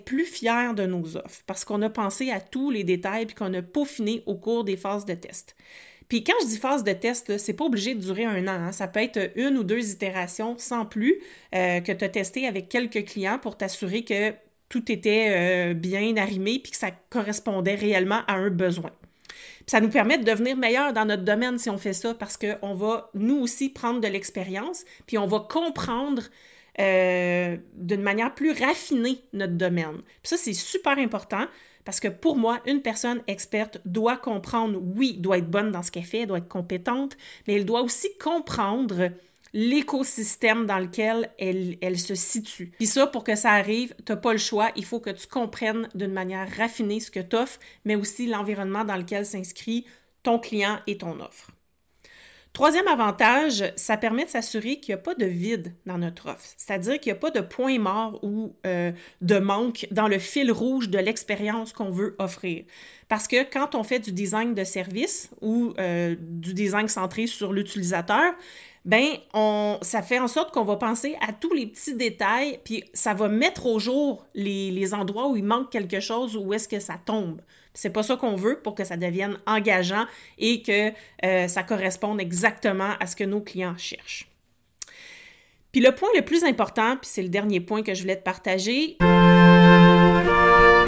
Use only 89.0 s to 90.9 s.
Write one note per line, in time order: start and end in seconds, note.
89.00 90.23 F3
89.00 90.87 F4
89.00 90.24 A4
89.00 90.24 C5
90.24 90.87 A#3
90.24 90.86 A#4
90.24 90.87 D5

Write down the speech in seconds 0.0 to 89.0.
plus fier de nos offres parce qu'on a pensé à tous les détails et qu'on a peaufiné au cours des phases de test. Puis quand je dis phase de test, c'est pas obligé de durer un an. Hein. Ça peut être une ou deux itérations sans plus euh, que tu as testé avec quelques clients pour t'assurer que tout était euh, bien arrimé puis que ça correspondait réellement à un besoin. ça nous permet de devenir meilleur dans notre domaine si on fait ça parce qu'on va nous aussi prendre de l'expérience puis on va comprendre euh, d'une manière plus raffinée notre domaine. Ça, c'est super important parce que pour moi, une personne experte doit comprendre, oui, doit être bonne dans ce qu'elle fait, doit être compétente, mais elle doit aussi comprendre l'écosystème dans lequel elle, elle, se situe. Puis ça, pour que ça arrive, tu n'as pas le choix. Il faut que tu comprennes d'une manière raffinée ce que tu offres, mais aussi l'environnement dans lequel s'inscrit ton client et ton offre. Troisième avantage, ça permet de s'assurer qu'il n'y a pas de vide dans notre offre, c'est-à-dire qu'il n'y a pas de point mort ou euh, de manque dans le fil rouge de l'expérience qu'on veut offrir. Parce que quand on fait du design de service ou euh, du design centré sur l'utilisateur, ben on, ça fait en sorte qu'on va penser à tous les petits détails, puis ça va mettre au jour les, endroits où il manque quelque chose ou où est-ce que ça tombe. C'est pas ça qu'on veut pour que ça devienne engageant et que euh, ça corresponde exactement à ce que nos clients cherchent. Puis le point le plus important, puis c'est le dernier point que je voulais te partager,